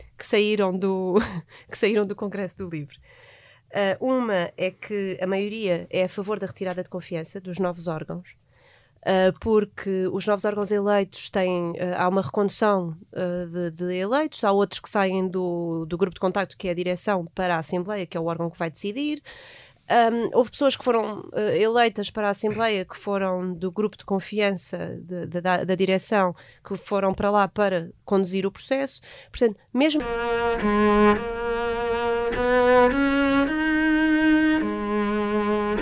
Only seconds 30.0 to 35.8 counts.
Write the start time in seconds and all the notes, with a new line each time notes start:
30.00 A#3
30.61 G#3
31.16 A#3
32.35 B3
32.91 C#4
33.47 D#4
34.61 G#3